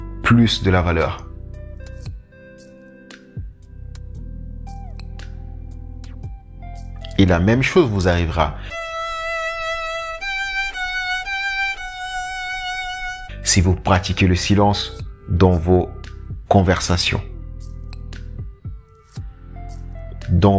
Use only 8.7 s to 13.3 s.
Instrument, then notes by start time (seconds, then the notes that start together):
violin
8.70 E5
10.20 G5
10.73 F#5
11.25 G5
11.77 F#5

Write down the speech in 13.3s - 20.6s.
si vous pratiquez le silence dans vos conversations, dans